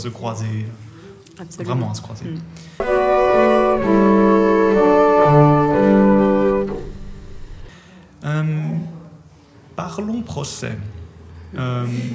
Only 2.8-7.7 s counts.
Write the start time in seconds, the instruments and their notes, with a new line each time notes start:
2.80 double bass B3, saxophone F#4, viola B4, flute D5
3.33 double bass A3
3.78 double bass G3, saxophone E4, viola A4, flute C#5
4.72 double bass F#3, saxophone D4, flute D5
5.24 double bass D3
5.72 double bass G3, flute B4
6.17 viola G4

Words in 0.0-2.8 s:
se croiser, vraiment à se croiser.